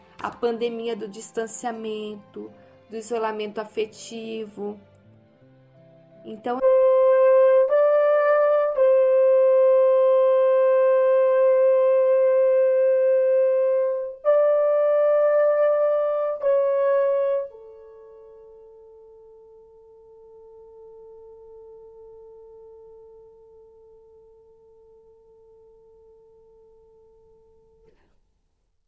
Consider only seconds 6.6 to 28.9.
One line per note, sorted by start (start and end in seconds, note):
6.60 7.69 C5
7.69 8.76 D5
8.76 14.21 C5
14.24 16.41 D5
16.41 17.50 C#5
17.50 27.86 A4